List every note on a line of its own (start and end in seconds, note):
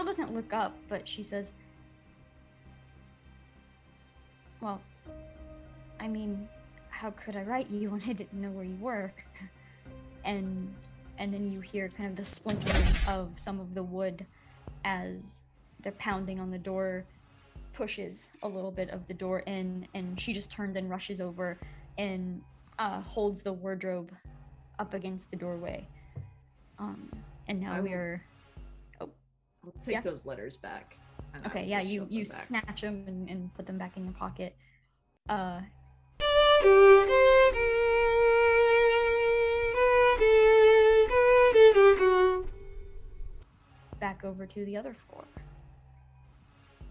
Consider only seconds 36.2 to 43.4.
36.20 36.62 D5
36.62 37.07 G4
37.08 37.52 C5
37.53 39.74 A#4
39.74 40.18 B4
40.19 41.08 A4
41.09 41.53 B4
41.53 41.74 A4
41.74 41.96 G4
41.99 42.43 F#4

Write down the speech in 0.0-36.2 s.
doesn't look up, but she says, Well, I mean, how could I write you when I didn't know where you were? And and then you hear kind of the splintering of some of the wood as they're pounding on the door pushes a little bit of the door in and she just turns and rushes over and uh, holds the wardrobe up against the doorway um, and now we're I'll take Yeah. those letters back. and I okay will yeah you you them snatch them and, and put them back in your pocket uh